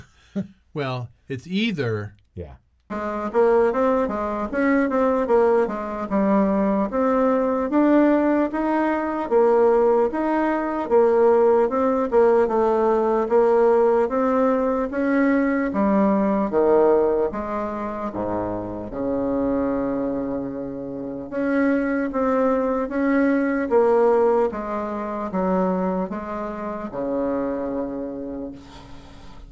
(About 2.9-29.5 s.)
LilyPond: \new Staff \with { instrumentName = "bassoon" } { \time 4/4 \tempo 4 = 75 gis8 ais8 c'8 gis8 cis'8 c'8 ais8 gis8 | g4 c'4 d'4 dis'4 | ais4 dis'4 ais4 c'8 ais8 | a4 ais4 c'4 cis'4 |
g4 dis4 gis4 gis,4 | cis2. cis'4 | c'4 cis'4 ais4 gis4 | fis4 gis4 cis2 | }